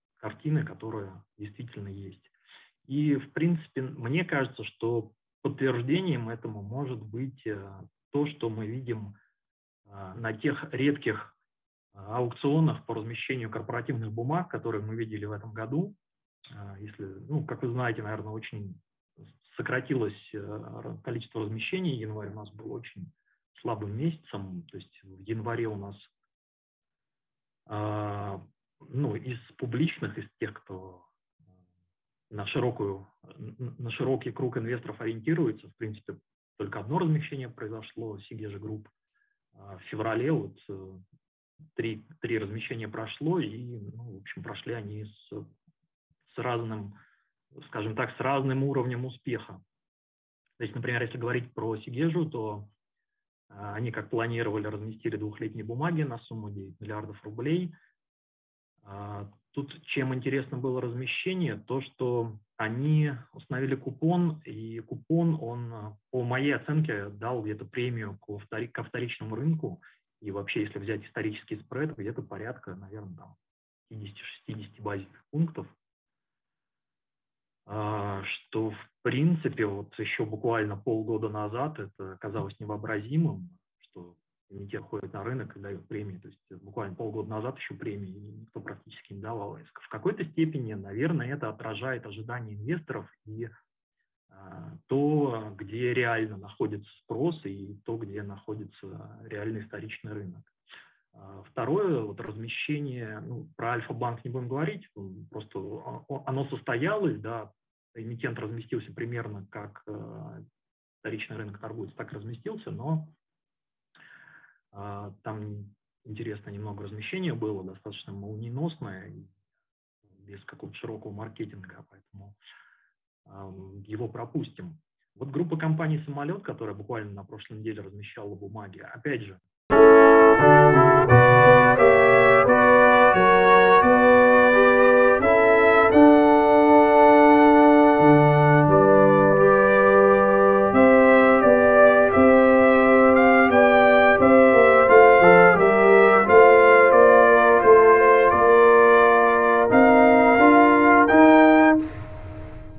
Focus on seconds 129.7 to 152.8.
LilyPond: <<
  \new Staff \with { instrumentName = "trumpet" } { \time 4/4 \tempo 4 = 87 a'2 d''4 e''4 | d''4 cis''4 d''2 | e''4 fis''2.~ | fis''4 d''2. |
e''4 d''4 e''4. f''8 | g''4 e''4 f''4 e''4 | f''4 d''4 c''4 d''4~ | d''4 f''2 g''4 | }
  \new Staff \with { instrumentName = "horn" } { \time 4/4 e'4 fis'4 b'4 cis''4 | b'4 ais'4 b'2 | a'1~ | a'4 b'2. |
c''4 d''4 c''2 | d''4 c''2 ais'4 | c''4. ais'8 a'8 c''8 ais'4~ | ais'1 | }
  \new Staff \with { instrumentName = "trombone" } { \time 4/4 cis'4 d'8 e'8 fis'4 g'4 | fis'2. g'4 | e'4 d'2.~ | d'2 g'2~ |
g'1~ | g'2 f'8 a'8 g'4 | f'1~ | f'4 dis'4 f'4 dis'4 | }
  \new Staff \with { instrumentName = "tuba" } { \time 4/4 a4 d8 cis8 b,8 b8 ais4 | b4 fis4 b2 | cis'4 d'2. | d4 g2. |
c'4 b4 c'2 | b4 c'8 ais8 a8 f8 g4 | a4 ais4 a4 ais4~ | ais4 c'4 d'4 dis'4 | }
>>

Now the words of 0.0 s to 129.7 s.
картины, которая действительно есть. И, в принципе, мне кажется, что подтверждением этому может быть э, то, что мы видим э, на тех редких э, аукционах по размещению корпоративных бумаг, которые мы видели в этом году. Если, ну, как вы знаете, наверное, очень сократилось количество размещений. Январь у нас был очень слабым месяцем. То есть в январе у нас ну, из публичных, из тех, кто на, широкую, на широкий круг инвесторов ориентируется. В принципе, только одно размещение произошло, Сегежи Групп. А в феврале вот э, три, три размещения прошло, и, ну, в общем, прошли они с, с разным, скажем так, с разным уровнем успеха. То есть, например, если говорить про Сигежу, то а, они, как планировали, разместили двухлетние бумаги на сумму 9 миллиардов рублей. А, Тут чем интересно было размещение, то, что они установили купон, и купон, он, по моей оценке, дал где-то премию ко, втори, ко вторичному рынку, и вообще, если взять исторический спред, где-то порядка, наверное, там 50-60 базисных пунктов, а, что, в принципе, вот еще буквально полгода назад это казалось невообразимым, что комитет ходит на рынок и дает премии. То есть буквально полгода назад еще премии никто практически не давал. В какой-то степени, наверное, это отражает ожидания инвесторов и а, то, где реально находится спрос и то, где находится реальный вторичный рынок. А, второе, вот размещение, ну, про Альфа-банк не будем говорить, просто оно состоялось, да, эмитент разместился примерно как э, вторичный рынок торгуется, так разместился, но а, там интересно немного размещения было, достаточно молниеносное, без какого-то широкого маркетинга, поэтому его пропустим. Вот группа компаний «Самолет», которая буквально на прошлой неделе размещала бумаги, опять же,